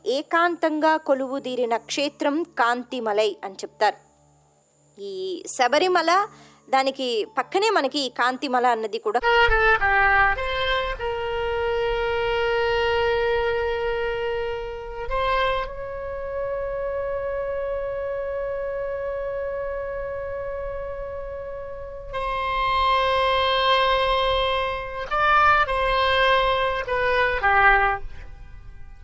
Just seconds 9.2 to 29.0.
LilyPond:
\new Staff \with { instrumentName = "oboe" } { \time 4/4 \tempo 4 = 102 ais'8 a'8 g'4 c''4 ais'4~ | ais'1~ | ais'2 c''4 cis''4~ | cis''1~ |
cis''1~ | cis''2 c''2~ | c''2. d''4 | c''2 b'4 g'4 | }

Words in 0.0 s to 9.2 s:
ఏకాంతంగా కొలువుదీరిన క్షేత్రం కాంతిమలై అని చెప్తారు. ఈ శబరిమల దానికి పక్కనే మనకి కాంతిమల అన్నది కూడా